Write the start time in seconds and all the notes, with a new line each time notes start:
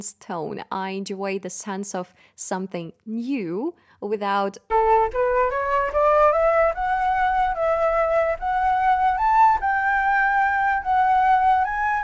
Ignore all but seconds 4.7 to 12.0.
4.70 A4
5.13 B4
5.50 C#5
5.92 D5
6.32 E5
6.74 F#5
7.54 E5
8.39 F#5
9.17 A5
9.61 G5
10.82 F#5
11.64 G#5